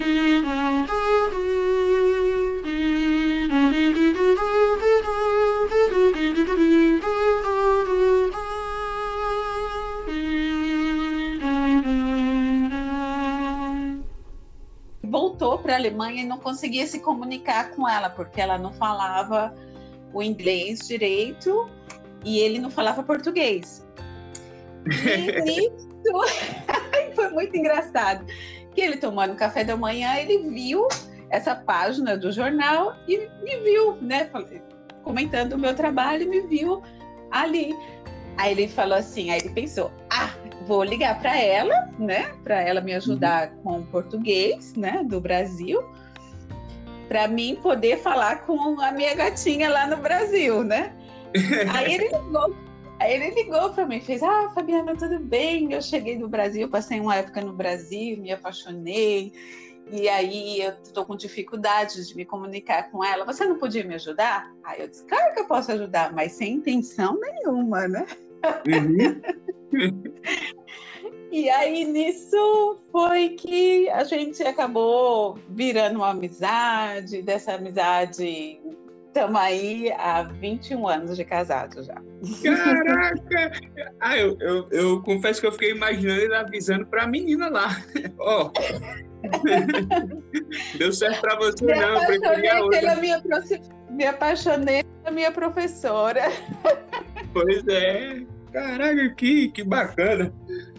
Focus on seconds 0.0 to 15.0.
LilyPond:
\new Staff \with { instrumentName = "viola" } { \time 4/4 \tempo 4 = 137 dis'4 cis'4 gis'4 fis'4~ | fis'2 dis'2 | cis'8 dis'8 e'8 fis'8 gis'4 a'8 gis'8~ | gis'4 a'8 fis'8 dis'8 e'16 fis'16 e'4 |
gis'4 g'4 fis'4 gis'4~ | gis'2. dis'4~ | dis'2 cis'4 c'4~ | c'4 cis'2. | }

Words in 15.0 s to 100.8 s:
voltou para a Alemanha e não conseguia se comunicar com ela, porque ela não falava o inglês direito e ele não falava português. E foi muito engraçado. Que ele tomando café da manhã, ele viu essa página do jornal e me viu, né? Comentando o meu trabalho e me viu ali. Aí ele falou assim, aí ele pensou, ah, vou ligar para ela, né? Para ela me ajudar uhum. com português, né? Do Brasil, para mim poder falar com a minha gatinha lá no Brasil, né? Aí ele ligou, aí ele ligou para mim, fez: Ah, Fabiana, tudo bem? Eu cheguei no Brasil, passei uma época no Brasil, me apaixonei, e aí eu estou com dificuldades de me comunicar com ela. Você não podia me ajudar? Aí eu disse: Claro que eu posso ajudar, mas sem intenção nenhuma, né? Uhum. E aí nisso foi que a gente acabou virando uma amizade, dessa amizade Estamos aí há 21 anos de casado já. Caraca! Ah, eu, eu, eu confesso que eu fiquei imaginando ele avisando para a menina lá. Ó. oh. Deu certo para você, me não. Eu pela minha, me apaixonei pela minha professora. Pois é. Caraca, que, que bacana.